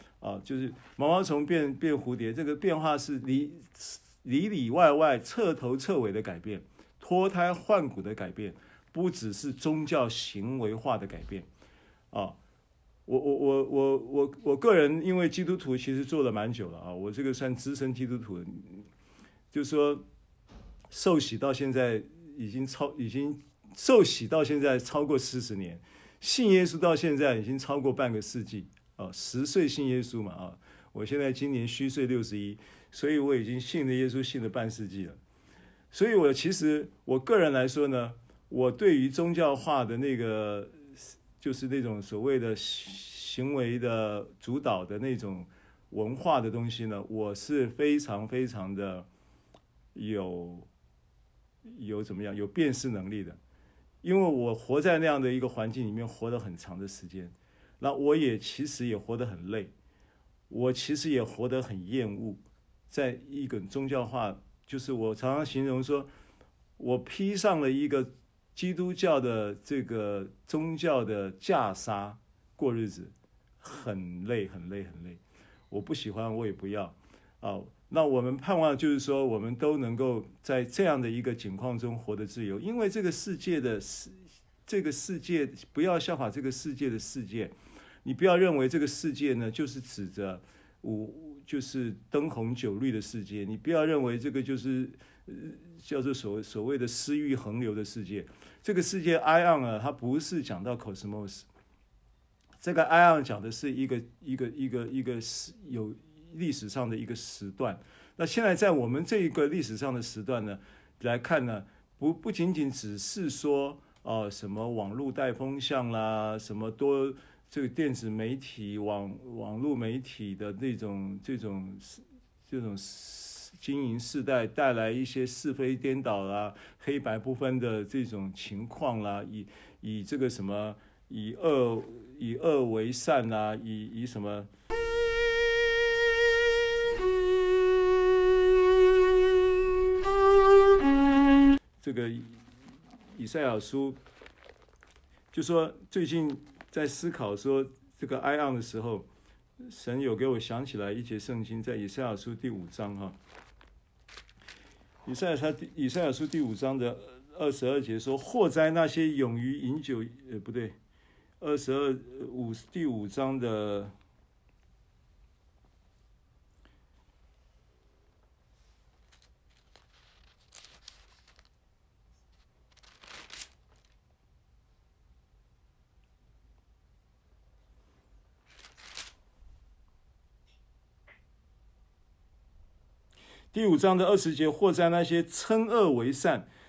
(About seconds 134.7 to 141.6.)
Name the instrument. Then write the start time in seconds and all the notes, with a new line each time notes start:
viola
134.70 A#4
136.99 F#4
140.03 G4
140.80 C#4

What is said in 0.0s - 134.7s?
啊，就是毛毛虫变变蝴蝶，这个变化是里里里外外、彻头彻尾的改变，脱胎换骨的改变，不只是宗教行为化的改变。啊，我我我我我我个人因为基督徒其实做了蛮久了啊，我这个算资深基督徒，就说受洗到现在已经超已经受洗到现在超过四十年，信耶稣到现在已经超过半个世纪啊，十岁信耶稣嘛啊，我现在今年虚岁六十一，所以我已经信了耶稣信了半世纪了，所以我其实我个人来说呢，我对于宗教化的那个。就是那种所谓的行为的主导的那种文化的东西呢，我是非常非常的有有怎么样有辨识能力的，因为我活在那样的一个环境里面，活得很长的时间，那我也其实也活得很累，我其实也活得很厌恶，在一个宗教化，就是我常常形容说，我披上了一个。基督教的这个宗教的袈裟过日子，很累，很累，很累。我不喜欢，我也不要。啊、那我们盼望就是说，我们都能够在这样的一个境况中活得自由。因为这个世界的世，这个世界不要效法这个世界的世界。你不要认为这个世界呢，就是指着五，就是灯红酒绿的世界。你不要认为这个就是。呃，叫做所谓所谓的私欲横流的世界，这个世界 I on 啊，它不是讲到 cosmos，这个 I on 讲的是一个一个一个一个是有 历史上的一个时段。那现在在我们这一个历史上的时段呢，来看呢，不不仅仅只是说哦、呃、什么网络带风向啦，什么多这个电子媒体、网网络媒体的这种这种这种经营世代带来一些是非颠倒啦、黑白不分的这种情况啦，以以这个什么以恶以恶为善啦，以以什么